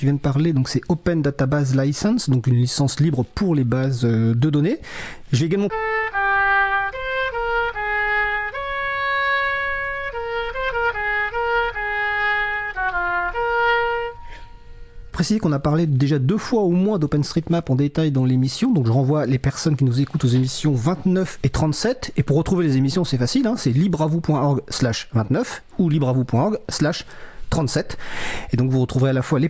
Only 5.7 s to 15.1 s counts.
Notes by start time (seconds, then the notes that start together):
5.70 A4
6.12 G4
6.93 C5
7.32 A#4
7.74 G#4
8.53 C#5
10.13 A#4
10.54 C5
10.72 A#4
10.93 G#4
11.32 A#4
11.74 G#4
12.74 F#4
12.91 F4
13.33 A#4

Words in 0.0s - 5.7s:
viens de parler, donc c'est Open Database License, donc une licence libre pour les bases euh, de données. Je vais également